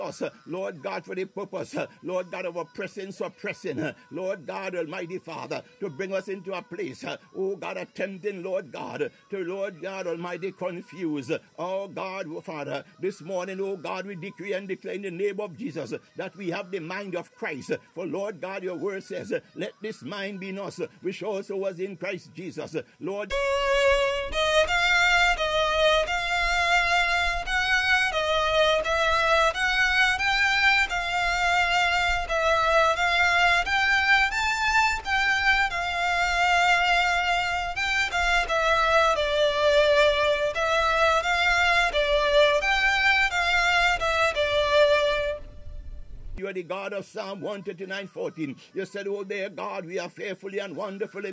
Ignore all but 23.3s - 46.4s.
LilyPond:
\new Staff \with { instrumentName = "violin" } { \time 4/4 \tempo 4 = 87 cis''4. dis''8 f''4 dis''4 | f''2 fis''4 dis''4 | e''4 fis''4 g''4 f''4~ | f''4 e''4 f''4 g''4 |
a''4 g''4 f''2~ | f''4 g''8 f''8 e''4 d''4~ | d''4 e''4 f''4 d''4 | g''4 f''4 e''8 d''4. | }